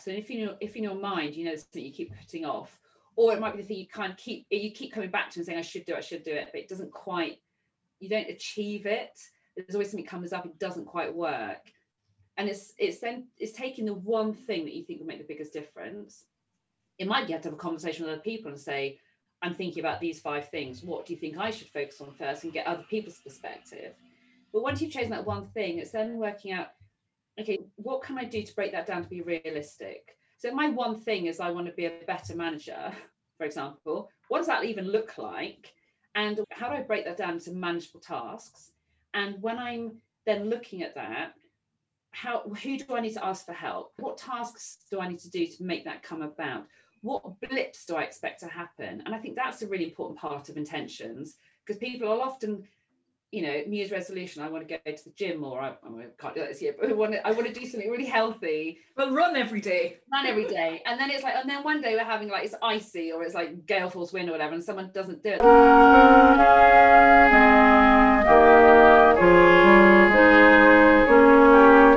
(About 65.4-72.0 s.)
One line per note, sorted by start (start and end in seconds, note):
65.40 65.87 A#3
65.40 67.28 C#4
65.40 66.38 A#4
65.40 66.34 F#5
65.91 66.36 C4
66.36 67.30 C#4
66.36 68.25 G#4
66.36 67.29 F5
67.28 68.25 G#3
67.28 68.22 C4
67.28 69.15 D#5
68.23 69.19 D#3
68.23 69.17 A#3
68.23 69.14 G4
69.14 69.63 F3
69.14 70.11 F4
69.14 71.49 G#4
69.14 70.09 C#5
69.63 70.08 G3
70.08 71.02 G#3
70.08 71.06 D#4
70.08 71.06 C5
71.06 71.96 A#3
71.06 71.96 C#4
71.06 71.96 C#5
71.51 71.96 G4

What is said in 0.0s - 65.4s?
So if you know if in your mind you know something you keep putting off or it might be the thing you kind of keep you keep coming back to and saying i should do it i should do it but it doesn't quite you don't achieve it. There's always something comes up it doesn't quite work. And it's it's then it's taking the one thing that you think will make the biggest difference it might be have to have a conversation with other people and say I'm thinking about these five things. What do you think I should focus on first and get other people's perspective? But once you've chosen that one thing, it's then working out, okay, what can I do to break that down to be realistic? So my one thing is I want to be a better manager, for example. What does that even look like? And how do I break that down into manageable tasks? And when I'm then looking at that, how who do I need to ask for help? What tasks do I need to do to make that come about? What blips do I expect to happen? And I think that's a really important part of intentions because people are often, you know, New Year's resolution, I want to go to the gym or I, I can't do that this year, but I want to, I want to do something really healthy. Well, run every day. Run every day. And then it's like, and then one day we're having like, it's icy or it's like gale force wind or whatever, and someone doesn't do it.